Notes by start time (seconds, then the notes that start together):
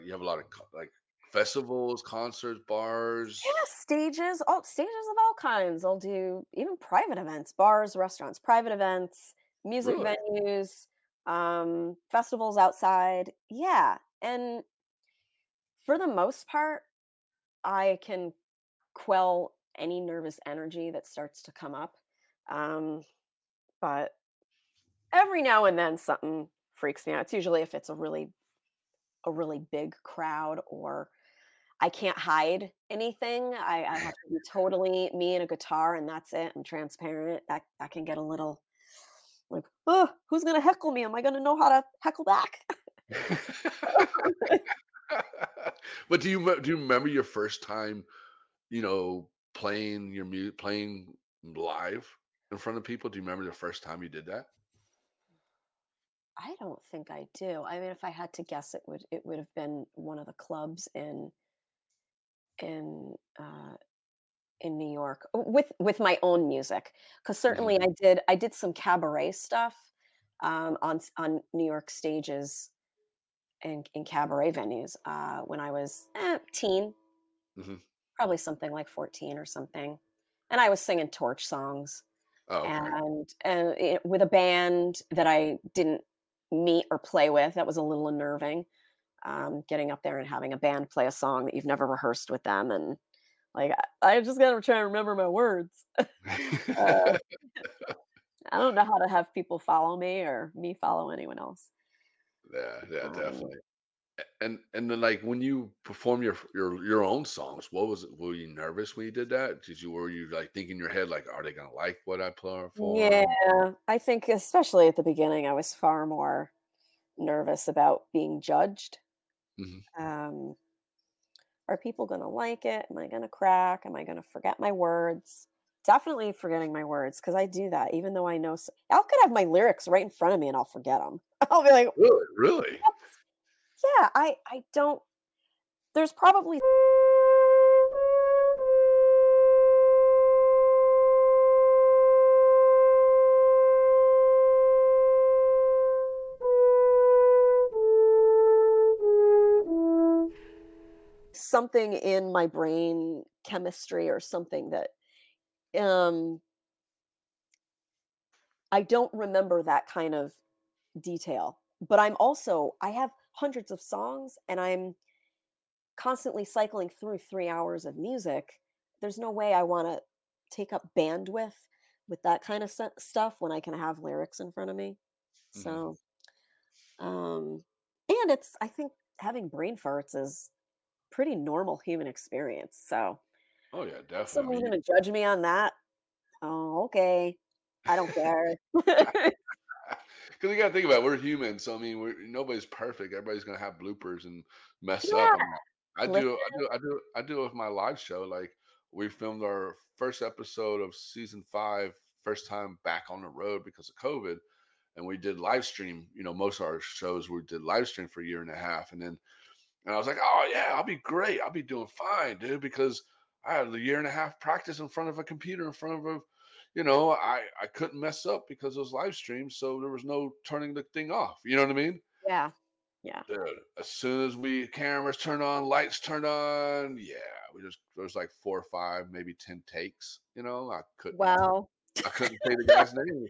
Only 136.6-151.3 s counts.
136.60 C5
137.92 C#5
138.57 C5
146.41 B4
147.71 A4
148.99 G#4
149.66 E4